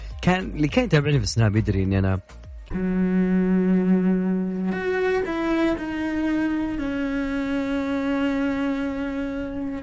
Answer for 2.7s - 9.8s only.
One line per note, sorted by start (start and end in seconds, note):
2.73 4.72 F#3
4.72 5.22 F#4
5.25 5.76 E4
5.77 6.78 D#4
6.78 9.82 C#4